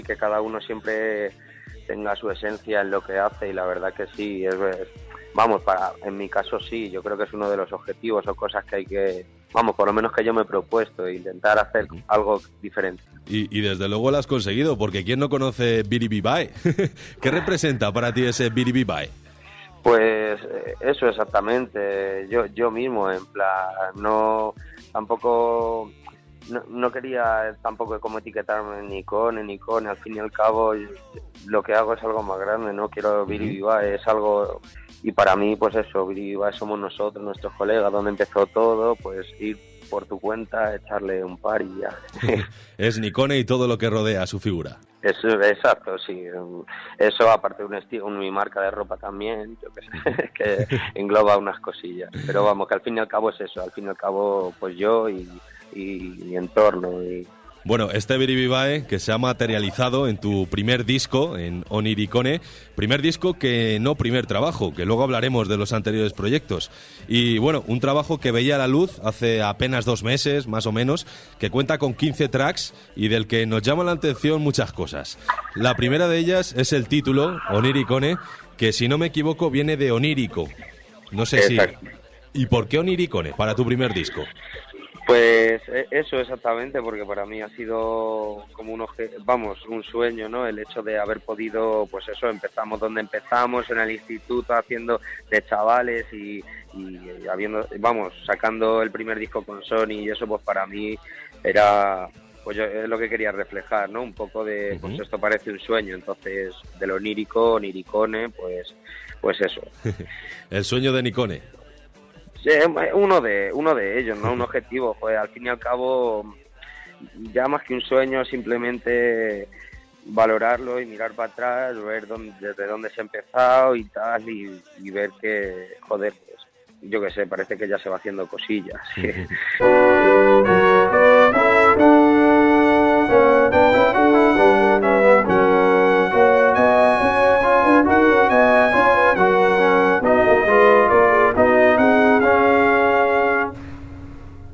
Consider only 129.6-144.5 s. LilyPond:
<<
  \new Staff \with { instrumentName = "trumpet" } { \time 4/4 \tempo 4 = 138 b'2 cis''4 d''4 | e''4 fis''2.~ | fis''4 g''4 fis''2 | e''4 fis''2. |
gis''2. fis''4 | gis''2 fis''2 | dis''2 d''4 dis''4 | fis''4 f''2. | }
  \new Staff \with { instrumentName = "horn" } { \time 4/4 fis'4 b'4 ais'4 b'4 | a'1 | cis''4 b'4 a'4 b'8 ais'8 | b'4 ais'2 cis''4 |
dis''4 cis''4. b'8 ais'4 | dis''4 cis''8 b'8 ais'2 | fis'4 b'4 ais'8 gis'8 fis'4 | gis'1 | }
  \new Staff \with { instrumentName = "trombone" } { \time 4/4 d'2 fis'2 | e'4 d'2. | cis'4 d'8 e'8 fis'8 e'8 d'4 | cis'8 b8 cis'2 fis'4~ |
fis'2 f'4 fis'4~ | fis'4 f'4 fis'4 cis'4 | dis'4 f'2 dis'4~ | dis'4 cis'2. | }
  \new Staff \with { instrumentName = "tuba" } { \time 4/4 b4 g4 fis4 b4 | cis'4 d'2. | ais4 b8 cis'8 d'4 g4~ | g4 fis2 ais4 |
b4 cis'4. d'8 dis'8 cis'8 | b4 cis'4 fis2 | b8 ais8 gis4 ais4 b4 | c'4 cis'2. | }
>>